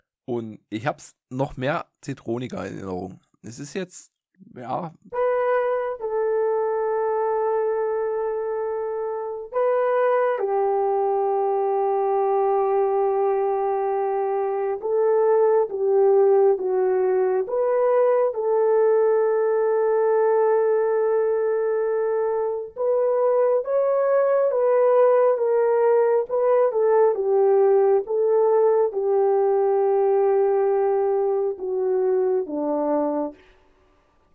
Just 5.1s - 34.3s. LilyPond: \new Staff \with { instrumentName = "horn" } { \time 4/4 \tempo 4 = 68 b'4 a'2.~ | a'4 b'4 g'2~ | g'2. a'4 | g'4 fis'4 b'4 a'4~ |
a'1 | b'4 cis''4 b'4 ais'4 | b'8 a'8 g'4 a'4 g'4~ | g'2 fis'4 d'4 | }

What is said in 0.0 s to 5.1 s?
Und ich hab's noch mehr zitroniger in Erinnerung. Es ist jetzt, ja,